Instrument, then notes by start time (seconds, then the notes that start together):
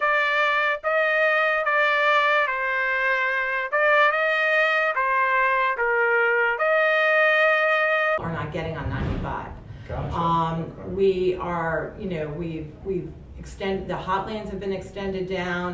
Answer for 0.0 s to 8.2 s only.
trumpet
0.00 D5
0.83 D#5
1.64 D5
2.47 C5
3.71 D5
4.11 D#5
4.95 C5
5.77 A#4
6.58 D#5